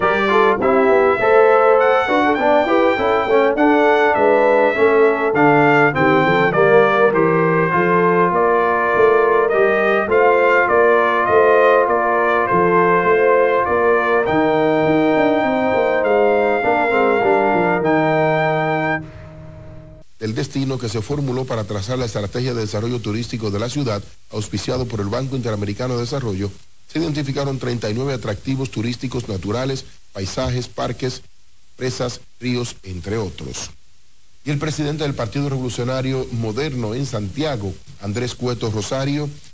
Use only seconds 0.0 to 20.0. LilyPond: <<
  \new Staff \with { instrumentName = "trumpet" } { \time 4/4 \tempo 4 = 101 d''4 e''2 fis''4 | g''2 fis''4 e''4~ | e''4 f''4 g''4 d''4 | c''2 d''2 |
dis''4 f''4 d''4 dis''4 | d''4 c''2 d''4 | g''2. f''4~ | f''2 g''2 | }
  \new Staff \with { instrumentName = "horn" } { \time 4/4 ais'8 a'8 g'4 c''4. b'16 a'16 | d''8 b'8 a'8 cis''8 a'4 b'4 | a'2 g'8 a'8 ais'4~ | ais'4 a'4 ais'2~ |
ais'4 c''4 ais'4 c''4 | ais'4 a'4 c''4 ais'4~ | ais'2 c''2 | ais'1 | }
  \new Staff \with { instrumentName = "trombone" } { \time 4/4 g'8 f'8 e'4 a'4. fis'8 | d'8 g'8 e'8 cis'8 d'2 | cis'4 d'4 c'4 ais4 | g'4 f'2. |
g'4 f'2.~ | f'1 | dis'1 | d'8 c'8 d'4 dis'2 | }
  \new Staff \with { instrumentName = "tuba" } { \time 4/4 g4 c'8 b8 a4. d'8 | b8 e'8 cis'8 a8 d'4 gis4 | a4 d4 dis8 f8 g4 | e4 f4 ais4 a4 |
g4 a4 ais4 a4 | ais4 f4 a4 ais4 | dis4 dis'8 d'8 c'8 ais8 gis4 | ais8 gis8 g8 f8 dis2 | }
>>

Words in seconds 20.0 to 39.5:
del destino que se formuló para trazar la estrategia de desarrollo turístico de la ciudad, auspiciado por el Banco Interamericano de Desarrollo, se identificaron 39 atractivos turísticos naturales, paisajes, parques, presas, ríos, entre otros. Y el presidente del Partido Revolucionario Moderno en Santiago, Andrés Cueto Rosario,